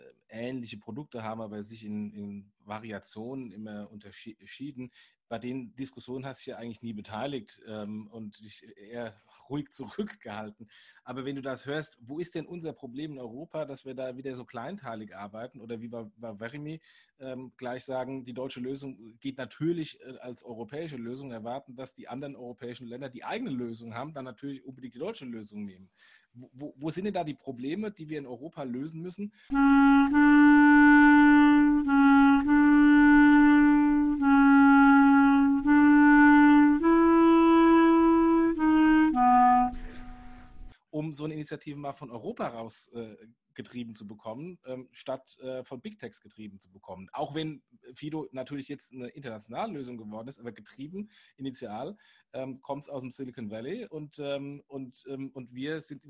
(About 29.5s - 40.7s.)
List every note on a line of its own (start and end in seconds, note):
29.50 30.08 C#4
30.10 31.84 D4
31.84 32.42 C#4
32.44 34.17 D4
34.17 35.63 C#4
35.63 36.79 D4
36.79 38.54 E4
38.55 39.11 D#4
39.11 39.69 B3